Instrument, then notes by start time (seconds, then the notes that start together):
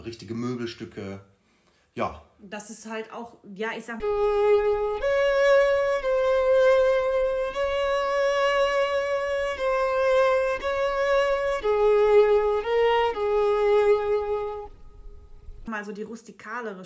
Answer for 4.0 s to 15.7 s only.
violin
4.00 G#4
5.00 C#5
6.02 C5
7.54 C#5
9.57 C5
10.61 C#5
11.61 G#4
12.63 A#4
13.13 G#4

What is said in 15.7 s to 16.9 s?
mal so die rustikalere